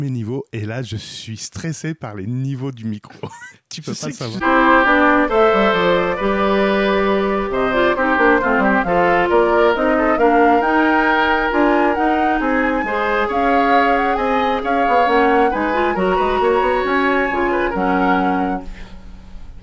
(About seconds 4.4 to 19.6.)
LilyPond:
<<
  \new Staff \with { instrumentName = "flute" } { \time 4/4 \tempo 4 = 135 c''4 d''4 e''4 d''4~ | d''2. dis''8 d''8 | c''2 f''4 d''4 | dis''4 f''4 g''2 |
gis''4 fis''4 gis''2 | f''4. fis''8 gis''4 f''4 | fis''4 gis''4 ais''2 | gis''2 fis''2 | }
  \new Staff \with { instrumentName = "oboe" } { \time 4/4 g'2 c''2 | b'2. c''4 | g'4 f'8 g'8 a'4 ais'4~ | ais'8 a'8 ais'2.~ |
ais'2 gis'4 c''4 | cis''2 dis''4 cis''4~ | cis''4 b'4 ais'8 b'8 cis''4~ | cis''4. b'8 ais'2 | }
  \new Staff \with { instrumentName = "clarinet" } { \time 4/4 e'4 d'4 a'2 | g'2.~ g'8 f'8 | dis'8 d'8 c'4 f'2 | dis'4 d'4 dis'2 |
f'4 dis'2 gis'4~ | gis'1 | cis'4 dis'8 f'8 fis'2~ | fis'4 f'4 cis'2 | }
  \new Staff \with { instrumentName = "bassoon" } { \time 4/4 c'4 b4 a8 g8 f4 | g2. c4 | c'8 ais8 a8 g8 f4 ais4 | c'4 ais4 dis'2 |
d'4 dis'4 c'4 gis4 | cis'2 c'4 cis'8 b8 | ais4 gis4 fis8 gis8 ais8 b8 | cis'4 cis4 fis2 | }
>>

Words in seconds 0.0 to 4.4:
mes niveaux et là je suis stressé par les niveaux du micro. tu peux pas savoir.